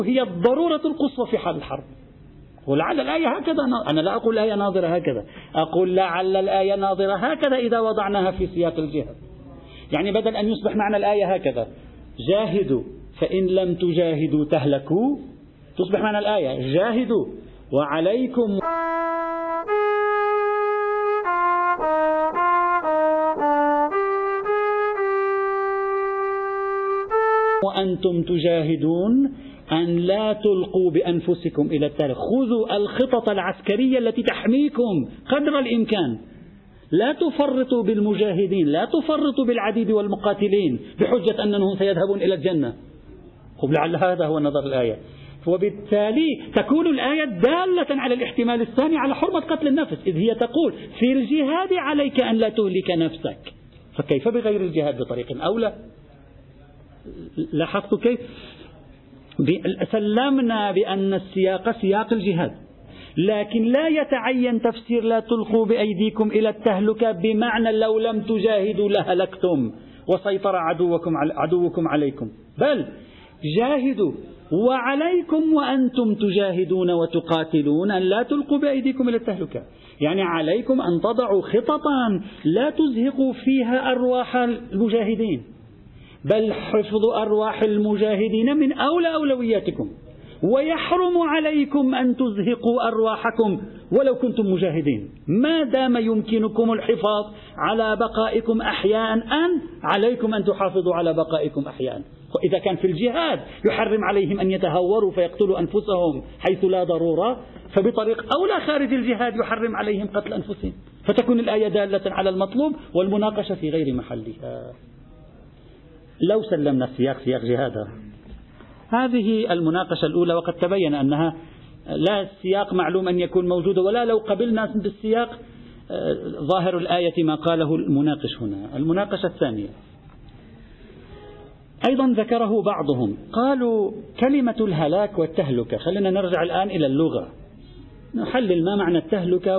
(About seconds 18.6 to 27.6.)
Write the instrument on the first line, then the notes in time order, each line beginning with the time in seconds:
trombone
18.61 E4
19.67 G#4
21.24 F4
21.80 D#4
22.34 F4
22.83 D#4
23.39 D4
23.90 G4
24.44 G#4
24.95 G4
27.10 A4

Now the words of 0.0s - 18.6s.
هي الضرورة القصوى في حال الحرب. ولعل الآية هكذا أنا لا أقول الآية ناظرة هكذا. أقول لعل الآية ناظرة هكذا إذا وضعناها في سياق الجهاد يعني بدل أن يصبح معنى الآية هكذا. جاهدوا فإن لم تجاهدوا تهلكوا. تصبح معنى الآية. جاهدوا. وعليكم